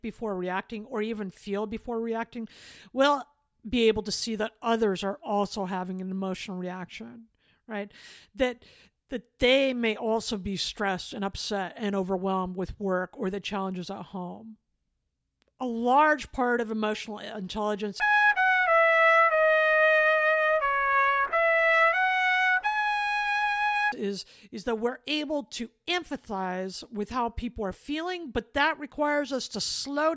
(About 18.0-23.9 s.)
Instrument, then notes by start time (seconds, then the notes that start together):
trumpet
18.00 G#5
18.36 F#5
18.67 E5
19.30 D#5
20.60 C#5
21.31 E5
21.93 F#5
22.63 G#5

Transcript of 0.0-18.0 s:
before reacting or even feel before reacting, we'll be able to see that others are also having an emotional reaction, right? That that they may also be stressed and upset and overwhelmed with work or the challenges at home a large part of emotional intelligence